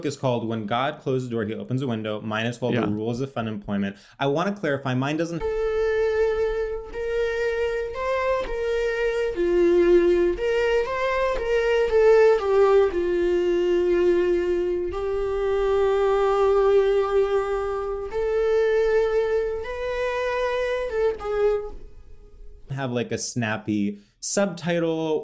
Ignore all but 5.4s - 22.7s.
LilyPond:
\new Staff \with { instrumentName = "viola" } { \time 4/4 \tempo 4 = 118 a'2. ais'4~ | ais'4 c''4 ais'4.~ ais'16 f'16~ | f'4.~ f'16 ais'4 c''4 ais'16~ | ais'8. a'4 g'4 f'4~ f'16~ |
f'2~ f'8. g'4~ g'16~ | g'1~ | g'4 a'2. | b'2~ b'8 a'8 gis'4 | }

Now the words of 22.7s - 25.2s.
have like a snappy subtitle